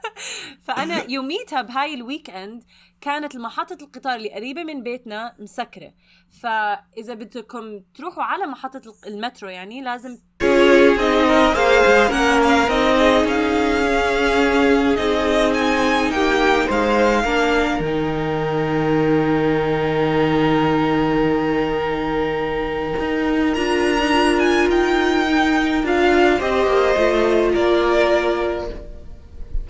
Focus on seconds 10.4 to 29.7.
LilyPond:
<<
  \new Staff \with { instrumentName = "violin" } { \time 4/4 \tempo 4 = 105 cis''4 dis''4 f''4 fis''8 f''8 | dis''4 f''2. | dis''4 gis''4 g''4 f''4~ | f''4 g''2.~ |
g''1~ | g''2. ais''4~ | ais''8 gis''8 g''2 f''4 | dis''2 d''2 | }
  \new Staff \with { instrumentName = "violin" } { \time 4/4 gis'4. ais'8 c''4 ais'4~ | ais'8 gis'2.~ gis'8~ | gis'2 g'4 c''4 | ais'1~ |
ais'1~ | ais'1~ | ais'1 | c''2 ais'2 | }
  \new Staff \with { instrumentName = "viola" } { \time 4/4 f'4 dis'4 gis'4 cis'4 | dis'2 cis'2 | dis'1 | d'4 dis'2.~ |
dis'1~ | dis'2. f'8. dis'16 | f'2 dis'4 f'4 | g'4 f'2. | }
  \new Staff \with { instrumentName = "cello" } { \time 4/4 cis'4 c'4 ais8 gis8 ais4 | c'4 cis'2. | c'2 ais4 gis4 | ais4 dis2.~ |
dis1~ | dis2 dis'4 d'4~ | d'4 dis'2 d'4 | c'8 ais8 a4 ais2 | }
>>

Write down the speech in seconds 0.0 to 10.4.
فانا يوميتها بهاي ال weekend كانت محطة القطار اللي قريبة من بيتنا مسكرة. فإذا بدكم تروحوا على محطة المترو يعني لازم